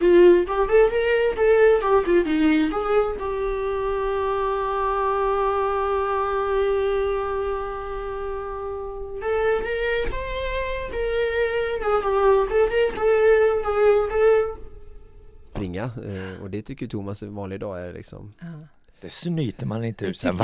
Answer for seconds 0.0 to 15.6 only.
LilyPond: \new Staff \with { instrumentName = "viola" } { \time 4/4 \tempo 4 = 132 f'4 g'8 a'8 ais'4 a'4 | g'8 f'8 dis'4 gis'4 g'4~ | g'1~ | g'1~ |
g'1~ | g'16 a'4 ais'4 c''4.~ c''16 | ais'2 gis'8 g'4 a'8 | ais'8 a'4. gis'4 a'4 | }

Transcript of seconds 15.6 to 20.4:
springa eh, och det tycker Thomas en vanlig dag är liksom det snyter man inte ut sen va?